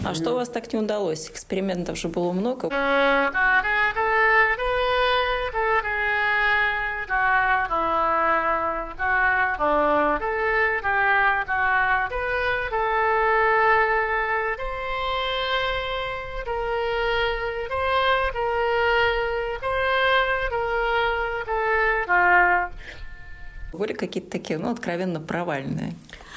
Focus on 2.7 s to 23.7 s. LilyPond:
\new Staff \with { instrumentName = "oboe" } { \time 4/4 \tempo 4 = 96 cis'4 fis'8 gis'8 a'4 b'4~ | b'8 a'8 gis'2 fis'4 | e'2 fis'4 d'4 | a'4 g'4 fis'4 b'4 |
a'2. c''4~ | c''2 ais'2 | c''4 ais'2 c''4~ | c''8 ais'4. a'4 f'4 | }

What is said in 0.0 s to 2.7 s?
А ну. что у вас так не удалось? Экспериментов же было много.